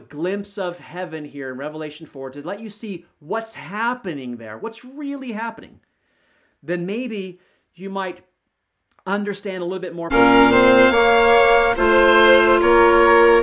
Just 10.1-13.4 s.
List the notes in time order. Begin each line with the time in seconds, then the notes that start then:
10.10 A#2 C#4 A#4 F5
10.51 C4 C5
10.90 A#3 C#5
11.76 A3 F4 C5
12.61 A#3 A#4 C#5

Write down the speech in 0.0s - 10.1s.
glimpse of heaven here in Revelation 4 to let you see what's happening there, what's really happening, then maybe you might understand a little bit more